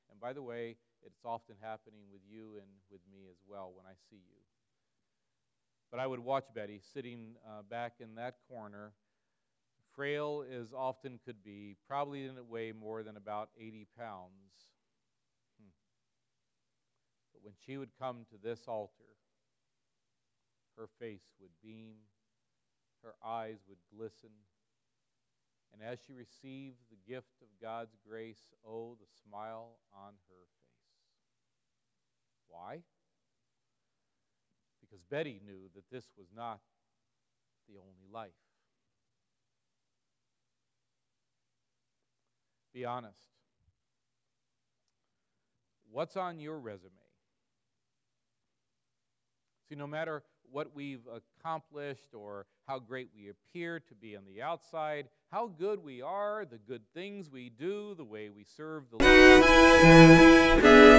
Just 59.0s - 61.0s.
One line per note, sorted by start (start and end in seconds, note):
59.00 59.40 D#4
59.00 59.41 F#4
59.00 60.60 B4
59.00 59.41 F#5
59.40 59.80 E4
59.40 60.62 E4
59.40 60.61 G#5
59.82 60.18 E3
60.18 60.58 E4
60.61 60.99 B3
60.61 60.99 D4
60.61 60.99 G#4
60.61 60.99 E5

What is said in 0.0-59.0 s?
And by the way, it's often happening with you and with me as well when I see you. But I would watch Betty sitting uh, back in that corner frail as often could be, probably didn't weigh more than about 80 pounds. Hmm. But when she would come to this altar, her face would beam, her eyes would glisten, and as she received the gift of God's grace, oh, the smile on her face. Why? Because Betty knew that this was not the only life. Be honest. What's on your resume? See, no matter what we've accomplished or how great we appear to be on the outside, how good we are, the good things we do, the way we serve the